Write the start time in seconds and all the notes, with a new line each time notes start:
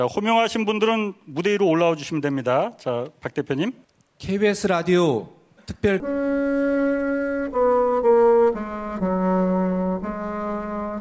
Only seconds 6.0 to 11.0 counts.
6.00 C#4
7.52 B3
8.01 A#3
8.53 G#3
8.99 F#3
10.02 G#3